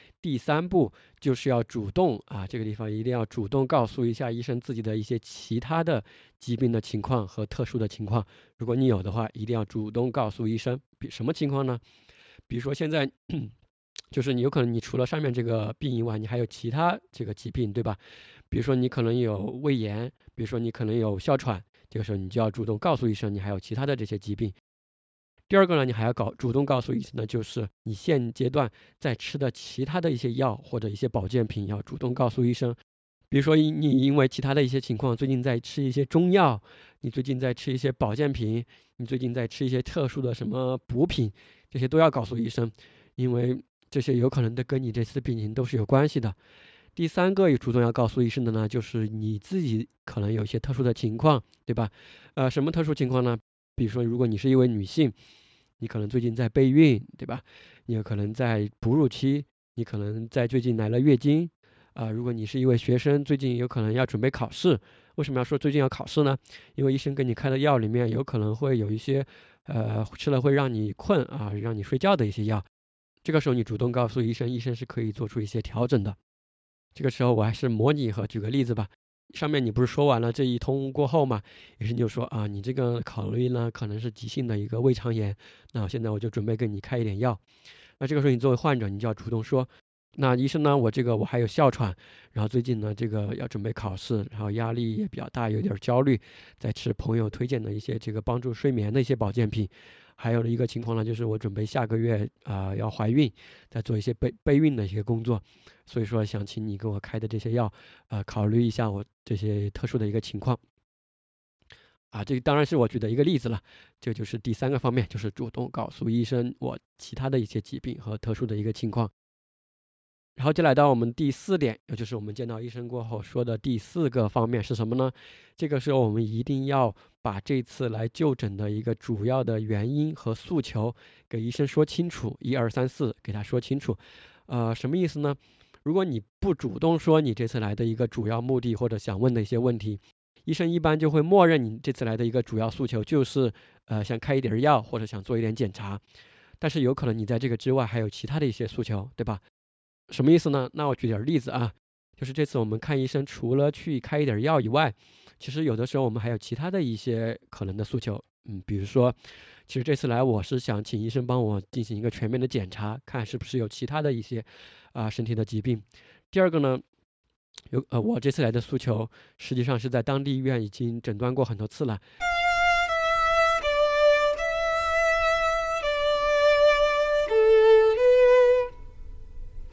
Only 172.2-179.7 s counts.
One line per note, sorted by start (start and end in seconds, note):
172.20 172.88 F5
172.88 173.60 E5
173.62 174.34 D5
174.38 175.82 E5
175.82 177.27 D5
177.29 177.96 A4
177.96 178.69 B4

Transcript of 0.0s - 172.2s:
第三步就是要主动啊，这个地方一定要主动告诉一下医生自己的一些其他的疾病的情况和特殊的情况。如果你有的话，一定要主动告诉医生。比什么情况呢？比如说现在，就是你有可能你除了上面这个病以外，你还有其他这个疾病，对吧？比如说你可能有胃炎，比如说你可能有哮喘，这个时候你就要主动告诉医生你还有其他的这些疾病。第二个呢，你还要搞主动告诉医生呢，就是你现阶段在吃的其他的一些药或者一些保健品，要主动告诉医生。比如说，你因为其他的一些情况，最近在吃一些中药，你最近在吃一些保健品，你最近在吃一些特殊的什么补品，这些都要告诉医生，因为这些有可能都跟你这次病情都是有关系的。第三个也主动要告诉医生的呢，就是你自己可能有一些特殊的情况，对吧？呃，什么特殊情况呢？比如说，如果你是一位女性，你可能最近在备孕，对吧？你有可能在哺乳期，你可能在最近来了月经，啊，如果你是一位学生，最近有可能要准备考试，为什么要说最近要考试呢？因为医生给你开的药里面有可能会有一些，呃，吃了会让你困啊，让你睡觉的一些药，这个时候你主动告诉医生，医生是可以做出一些调整的。这个时候我还是模拟和举个例子吧。上面你不是说完了这一通过后嘛，医生就说啊，你这个考虑呢可能是急性的一个胃肠炎，那现在我就准备给你开一点药。那这个时候你作为患者，你就要主动说，那医生呢，我这个我还有哮喘，然后最近呢这个要准备考试，然后压力也比较大，有点焦虑，在吃朋友推荐的一些这个帮助睡眠的一些保健品。还有的一个情况呢，就是我准备下个月啊要怀孕，在做一些备备孕的一些工作，所以说想请你给我开的这些药，呃，考虑一下我这些特殊的一个情况。啊，这当然是我举的一个例子了，这就是第三个方面，就是主动告诉医生我其他的一些疾病和特殊的一个情况。然后就来到我们第四点，也就是我们见到医生过后说的第四个方面是什么呢？这个时候我们一定要把这次来就诊的一个主要的原因和诉求给医生说清楚，一二三四给他说清楚。呃，什么意思呢？如果你不主动说你这次来的一个主要目的或者想问的一些问题，医生一般就会默认你这次来的一个主要诉求就是呃想开一点药或者想做一点检查，但是有可能你在这个之外还有其他的一些诉求，对吧？什么意思呢？那我举点例子啊，就是这次我们看医生，除了去开一点药以外，其实有的时候我们还有其他的一些可能的诉求。嗯，比如说，其实这次来我是想请医生帮我进行一个全面的检查，看是不是有其他的一些啊身体的疾病。第二个呢，有呃我这次来的诉求实际上是在当地医院已经诊断过很多次了，